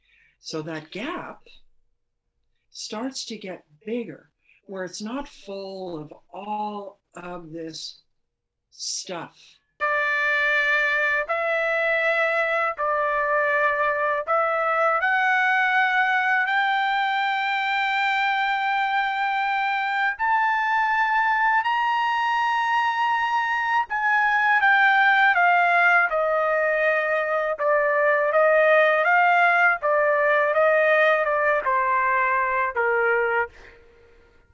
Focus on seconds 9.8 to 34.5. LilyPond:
\new Staff \with { instrumentName = "trumpet" } { \time 4/4 \tempo 4 = 81 d''2 e''2 | d''2 e''4 fis''4~ | fis''4 g''2.~ | g''2 a''2 |
ais''2. gis''4 | g''4 f''4 dis''2 | d''4 dis''4 f''4 d''4 | dis''4 d''8 c''4. ais'4 | }